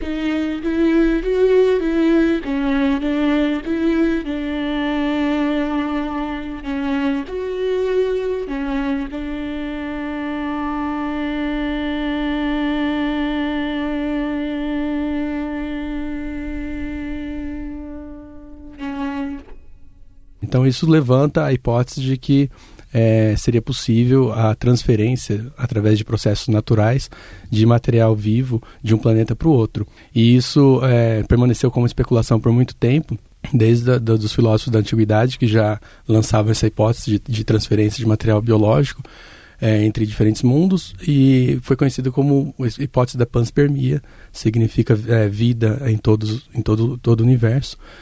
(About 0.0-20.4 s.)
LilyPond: \new Staff \with { instrumentName = "viola" } { \time 4/4 \tempo 4 = 99 dis'4 e'4 fis'4 e'4 | cis'4 d'4 e'4 d'4~ | d'2. cis'4 | fis'2 cis'4 d'4~ |
d'1~ | d'1~ | d'1~ | d'2. cis'4 | }